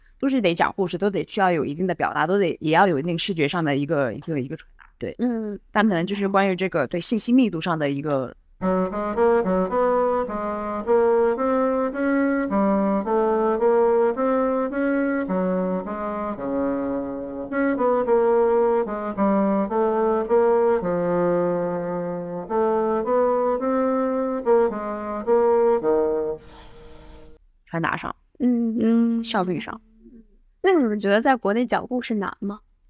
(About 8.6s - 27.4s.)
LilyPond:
\new Staff \with { instrumentName = "bassoon" } { \time 4/4 \tempo 4 = 108 fis8 gis8 ais8 fis8 b4 gis4 | ais4 c'4 cis'4 g4 | a4 ais4 c'4 cis'4 | fis4 gis4 cis2 |
cis'8 b8 ais4. gis8 g4 | a4 ais4 f2~ | f4 a4 b4 c'4~ | c'8 ais8 gis4 ais4 dis4 | }